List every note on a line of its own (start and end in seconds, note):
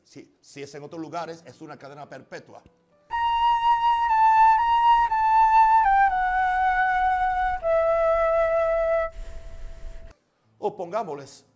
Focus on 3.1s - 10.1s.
3.10 4.08 A#5
4.08 4.57 A5
4.57 5.07 A#5
5.09 5.84 A5
5.84 6.09 G5
6.09 7.59 F#5
7.61 9.11 E5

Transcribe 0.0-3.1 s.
Si, si es en otros lugares, es una cadena perpetua.